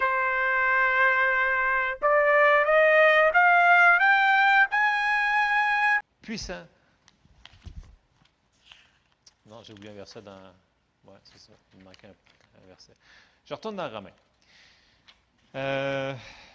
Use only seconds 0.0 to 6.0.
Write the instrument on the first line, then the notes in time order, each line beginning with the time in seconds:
trumpet
0.00 C5
2.02 D5
2.64 D#5
3.33 F5
3.99 G5
4.70 G#5